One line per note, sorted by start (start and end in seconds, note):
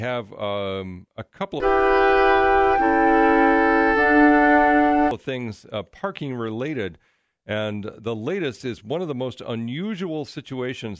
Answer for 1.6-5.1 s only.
1.60 2.78 E4
1.60 2.78 G4
1.60 2.78 B4
1.60 3.95 G5
2.78 3.95 C#4
2.78 3.96 E4
2.78 5.11 A4
3.95 5.11 D4
3.95 5.11 F#5